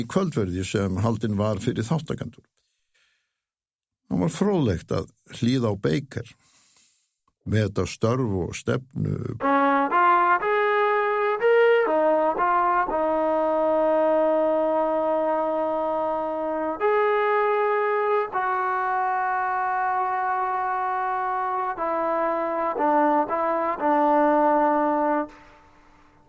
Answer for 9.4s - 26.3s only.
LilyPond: \new Staff \with { instrumentName = "trombone" } { \time 4/4 \tempo 4 = 121 cis'4 f'4 gis'2 | ais'4 dis'4 f'4 dis'4~ | dis'1~ | dis'2. gis'4~ |
gis'2 fis'2~ | fis'1~ | fis'4 e'2 d'4 | e'4 d'2. | }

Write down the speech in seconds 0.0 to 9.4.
í kvöldverði sem haldin var fyrir þáttakandur. Það var fróðlegt að hlýða á Baker með þetta störf og stefnu